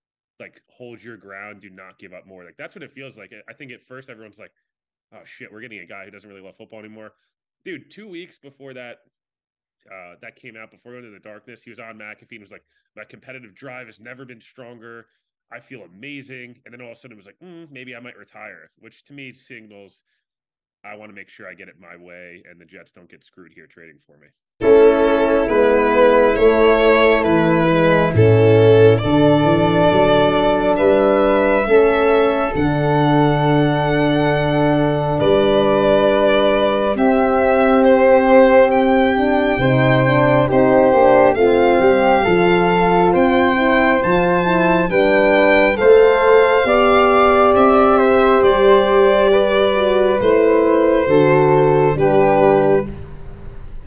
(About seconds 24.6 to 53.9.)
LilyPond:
<<
  \new Staff \with { instrumentName = "violin" } { \time 4/4 \tempo 4 = 68 a'4 b'4 cis''4 b'4 | a'4 d''2 e''4~ | e''4 fis''2. | d''2 e''4 c''4 |
g''2 c''4 f''4~ | f''4 g''4 a''4 g''4 | f''2 e''4 d''4~ | d''4 c''2 b'4 | }
  \new Staff \with { instrumentName = "flute" } { \time 4/4 e'1~ | e'4 a'2 b'4 | a'1 | b'2 g'2~ |
g'4 c''4 g'4 f'8 g'8 | a'4 c''2 b'4 | c''4 d''4. c''4. | b'2 a'4 g'4 | }
  \new Staff \with { instrumentName = "horn" } { \time 4/4 cis'4 b4 a4. gis8 | cis'4 d'2. | cis'4 d'2.~ | d'2 c'2~ |
c'8 d'8 dis'8 d'8 dis'8 d'8 c'4 | f'4. e'8 f'8 e'8 d'4 | a'4 g'2.~ | g'8 fis'8 e'4 fis'4 d'4 | }
  \new Staff \with { instrumentName = "tuba" } { \time 4/4 a4 gis4 a4 e4 | a,4 d8 e8 fis4 g4 | a4 d2. | g2 c'2~ |
c'4 c4 c'8 ais8 a8 g8 | f4 c'4 f4 g4 | a4 b4 c'4 g4~ | g4 a4 d4 g4 | }
>>